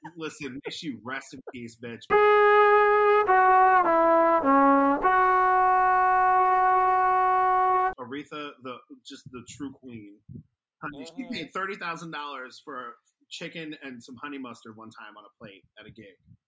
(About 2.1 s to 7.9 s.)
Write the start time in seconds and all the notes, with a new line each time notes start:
2.10 G#4
3.27 F#4
3.84 E4
4.42 C#4
5.03 F#4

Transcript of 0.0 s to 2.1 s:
listen. May she rest in peace, bitch.